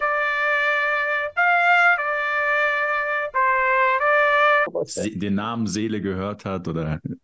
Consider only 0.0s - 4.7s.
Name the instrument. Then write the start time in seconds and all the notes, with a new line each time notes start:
trumpet
0.00 D5
1.36 F5
1.97 D5
3.34 C5
3.99 D5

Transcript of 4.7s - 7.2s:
den Namen Seele gehört hat oder.